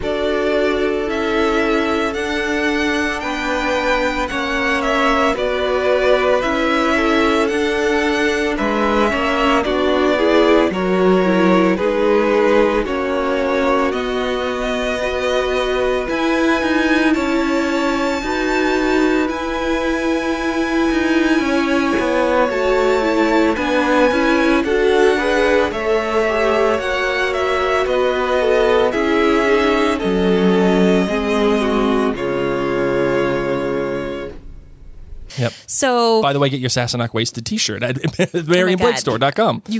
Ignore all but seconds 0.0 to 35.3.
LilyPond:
<<
  \new Staff \with { instrumentName = "violin" } { \time 4/4 \tempo 4 = 56 d''4 e''4 fis''4 g''4 | fis''8 e''8 d''4 e''4 fis''4 | e''4 d''4 cis''4 b'4 | cis''4 dis''2 gis''4 |
a''2 gis''2~ | gis''4 a''4 gis''4 fis''4 | e''4 fis''8 e''8 dis''4 e''4 | dis''2 cis''2 | }
  \new Staff \with { instrumentName = "violin" } { \time 4/4 a'2. b'4 | cis''4 b'4. a'4. | b'8 cis''8 fis'8 gis'8 ais'4 gis'4 | fis'2 b'2 |
cis''4 b'2. | cis''2 b'4 a'8 b'8 | cis''2 b'8 a'8 gis'4 | a'4 gis'8 fis'8 f'2 | }
  \new Staff \with { instrumentName = "viola" } { \time 4/4 fis'4 e'4 d'2 | cis'4 fis'4 e'4 d'4~ | d'8 cis'8 d'8 e'8 fis'8 e'8 dis'4 | cis'4 b4 fis'4 e'4~ |
e'4 fis'4 e'2~ | e'4 fis'8 e'8 d'8 e'8 fis'8 gis'8 | a'8 g'8 fis'2 e'8 dis'8 | cis'4 c'4 gis2 | }
  \new Staff \with { instrumentName = "cello" } { \time 4/4 d'4 cis'4 d'4 b4 | ais4 b4 cis'4 d'4 | gis8 ais8 b4 fis4 gis4 | ais4 b2 e'8 dis'8 |
cis'4 dis'4 e'4. dis'8 | cis'8 b8 a4 b8 cis'8 d'4 | a4 ais4 b4 cis'4 | fis4 gis4 cis2 | }
>>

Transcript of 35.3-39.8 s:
Yep. So By the way, get your Sassenach wasted T-shirt at God. MarionBlakeStore.com. you